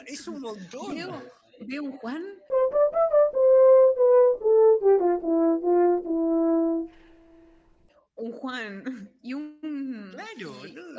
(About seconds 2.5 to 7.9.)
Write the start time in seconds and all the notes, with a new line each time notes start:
2.50 C5
2.71 D5
2.93 E5
3.11 D5
3.33 C5
3.96 B4
4.41 A4
4.81 G4
4.99 F4
5.22 E4
5.62 F4
6.04 E4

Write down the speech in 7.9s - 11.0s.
un Juan y un. Claro, boludo.